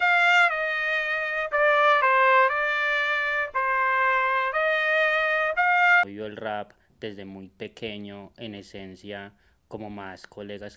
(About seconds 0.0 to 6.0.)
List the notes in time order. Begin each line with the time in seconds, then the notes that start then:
0.00 F5
0.49 D#5
1.51 D5
2.02 C5
2.49 D5
3.54 C5
4.52 D#5
5.56 F5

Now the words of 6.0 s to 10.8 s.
vivió el rap desde muy pequeño, en esencia, como más colegas